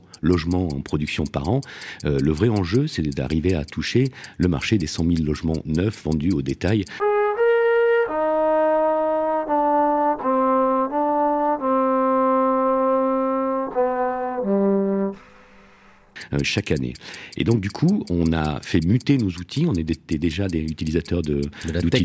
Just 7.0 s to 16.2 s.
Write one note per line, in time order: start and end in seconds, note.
7.00 7.35 G#4
7.36 8.07 A#4
8.08 9.46 D#4
9.46 10.17 D4
10.22 10.90 C4
10.90 11.59 D4
11.59 13.71 C4
13.74 14.42 B3
14.42 15.13 G3